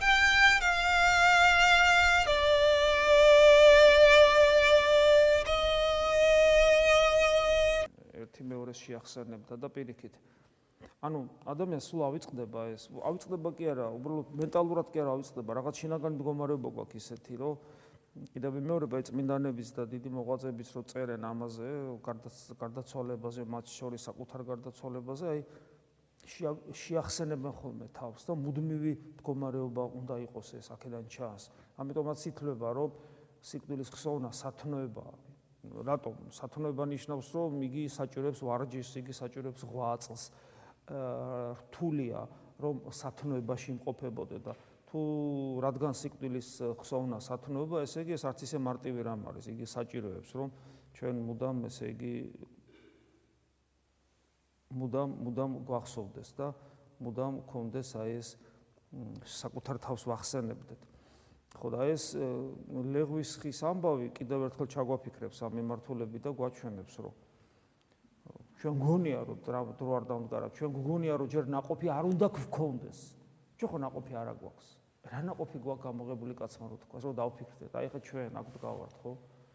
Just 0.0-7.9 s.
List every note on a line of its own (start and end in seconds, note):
0.00 0.61 G5
0.61 2.26 F5
2.26 5.44 D5
5.46 7.86 D#5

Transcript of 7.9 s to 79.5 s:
ერთი მეორეს შეახსენებდა და პირიქით ანუ ადამიანს სულ ავიწყდება ეს? ავიწყდება კი არა უბრალოდ მენტალურად კი არა ავიწყდება. რაღაც შინაგანი მდგომარეობა გვაქვს ისეთი რომ კიდევ მეორე ბაი წმინდანების და დიდი მოღვაწეების რო წერენ ამაზე გარდაცვალებაზე მათ შორის საკუთარ გარდაცვალებაზე აი შეახსენებენ ხოლმე თავს და მუდმივი მდგომარეობა უნდა იყოს ეს აქედან ჩანს. ამიტომაც ითვლება რომ სიკვდილის ხსოვნა სათნოებაა რატომ? სათნოება ნიშნავს რომ იგი საჭიროებს ვარჯიშს იგი საჭიროებს ღვაწლს რთულია რომ სათნოებაში იმყოფებოდე და თუ რადგან სიკვდილის ხსოვნა სათნოება, ესე იგი ეს არც ისე მარტივი რამ არის, იგი საჭიროებს რომ ჩვენ მუდამ ესე იგი მუდამ მუდამ გვახსოვდეს და მუდამ გქონდეს აი ეს საკუთარ თავს ვახსენებდეთ. ხო და ეს ლეღვის ხის ამბავი კიდევ ერთხელ ჩაგვაფიქრებს ამ მიმართულებით და გვაჩვენებს რომ ჩვენ გგონია რომ დრო არ დავდგარათ ჩვენ გგონია რომ ჯერ ناقოფი არ უნდა გქონდეს. ჩვენ ხო ناقოფი არ აგვაქვს რა ناقოფი გვაქვს გამოღებული კაცმა რომ თქვას რომ დავფიქრდეთ? აი ხა ჩვენ აქ ვდგავართ ხო?